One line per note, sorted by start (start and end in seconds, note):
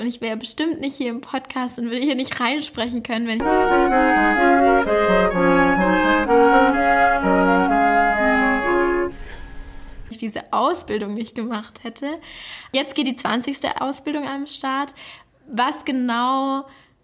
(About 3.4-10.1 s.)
3.40 3.67 D#4
3.40 3.67 F#4
3.40 3.87 A#4
3.40 4.34 F#5
3.67 3.89 C#4
3.67 3.91 F4
3.89 4.12 C4
3.89 4.37 D#4
3.89 4.62 G#4
4.15 4.35 G#3
4.34 4.82 C#4
4.34 4.57 F4
4.34 4.82 F5
4.57 4.80 F#4
4.66 4.85 A#4
4.84 5.07 G#3
4.84 5.32 G#4
4.84 5.29 C5
4.84 5.31 D#5
5.07 5.30 F#3
5.29 5.76 F3
5.29 5.80 C#4
5.29 5.76 C#5
5.29 6.25 G#5
5.76 5.99 F#3
5.76 6.24 D#4
5.76 6.27 C5
6.03 6.26 G#3
6.24 6.50 A#3
6.24 8.13 C#4
6.24 6.71 A#4
6.24 6.72 F#5
6.51 6.74 C4
6.71 7.21 C#4
6.71 7.18 G#4
6.71 7.20 F5
7.21 7.68 F#3
7.21 7.69 A#4
7.21 7.45 D#5
7.45 7.56 F5
7.56 7.67 F#5
7.67 8.62 G#3
7.67 9.11 G#4
7.67 8.15 F5
8.15 8.62 C4
8.15 8.38 D#5
8.39 9.10 C#5
8.62 9.10 C#3
8.62 9.09 F4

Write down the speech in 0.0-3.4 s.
Und ich wäre bestimmt nicht hier im Podcast und würde hier nicht reinsprechen können, wenn